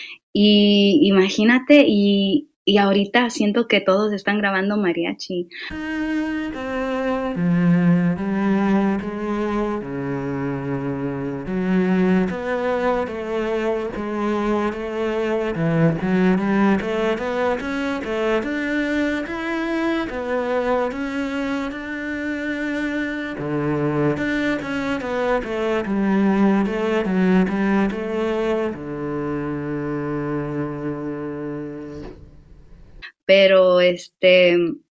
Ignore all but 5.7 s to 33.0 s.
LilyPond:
\new Staff \with { instrumentName = "cello" } { \time 4/4 \tempo 4 = 73 dis'4 c'4 f4 g4 | gis4 cis2 fis4 | b4 a4 gis4 a4 | e8 fis8 g8 a8 b8 cis'8 a8 d'8~ |
d'8 e'4 b4 cis'4 d'8~ | d'4. d4 d'8 cis'8 b8 | a8 g4 a8 fis8 g8 a4 | d1 | }